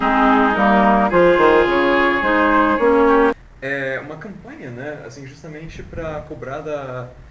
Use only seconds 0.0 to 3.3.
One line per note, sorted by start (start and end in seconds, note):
0.00 0.55 G#3
0.00 0.53 C4
0.00 1.09 D#4
0.00 0.54 G#4
0.54 1.11 G3
0.54 1.10 A#3
0.54 1.10 A#4
1.09 1.37 F3
1.09 2.21 F4
1.09 3.03 G#4
1.09 1.67 C5
1.37 1.65 D#3
1.66 2.21 C#3
1.66 2.23 C#5
2.21 2.77 G#3
2.21 2.78 D#4
2.21 2.77 C5
2.77 3.33 A#3
2.77 3.33 C#4
2.77 3.32 C#5
3.08 3.33 G4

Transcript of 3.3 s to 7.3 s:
é, uma campanha, né, assim, justamente para cobrar da